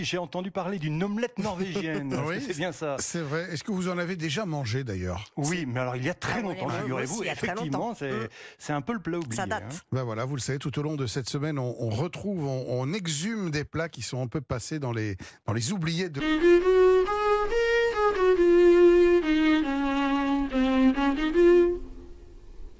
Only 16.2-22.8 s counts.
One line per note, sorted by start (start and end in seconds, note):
16.20 16.41 D#4
16.41 16.61 F4
16.61 17.04 F#4
17.06 17.49 G#4
17.51 17.93 A#4
17.93 18.15 G#4
18.15 18.36 F#4
18.36 19.22 F4
19.22 19.62 D#4
19.62 20.48 C#4
20.51 20.93 C4
20.94 21.16 C#4
21.16 21.33 D#4
21.33 21.76 F4